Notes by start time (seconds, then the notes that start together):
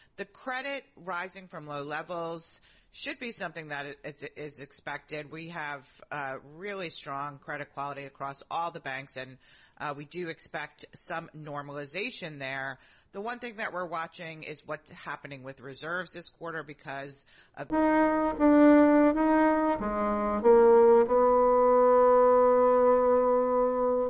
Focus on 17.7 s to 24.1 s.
17.70 D#4
18.38 D4
19.14 D#4
19.79 G#3
20.42 A#3
21.07 B3